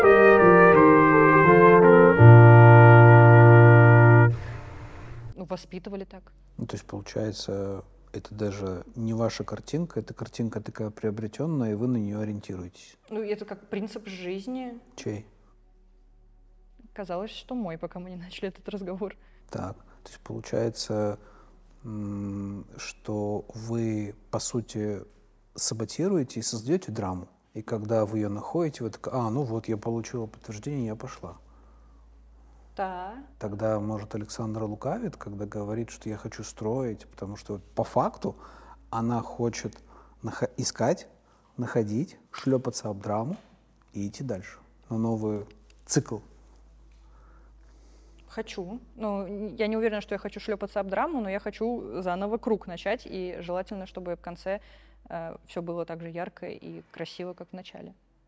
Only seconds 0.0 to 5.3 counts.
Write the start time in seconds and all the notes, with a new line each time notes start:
0.00 G3 G4 A#4 D#5
0.38 F3 D5
0.72 D#3 C5
1.11 A4
1.31 G4
1.43 F3 F4 A4
1.81 C4 A#4
2.15 A#2 D4 F4